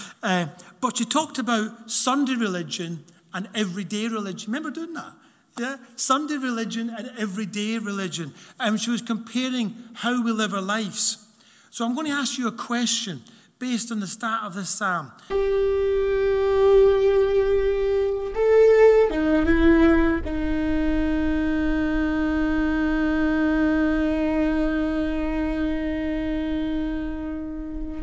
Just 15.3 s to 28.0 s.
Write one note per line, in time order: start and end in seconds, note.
15.30 18.33 G4
18.34 19.10 A4
19.10 19.45 D#4
19.45 20.21 E4
20.24 28.02 D#4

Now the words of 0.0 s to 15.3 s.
Uh, but she talked about Sunday religion and everyday religion. Remember doing that? Yeah? Sunday religion and everyday religion. And she was comparing how we live our lives. So I'm going to ask you a question based on the start of this psalm.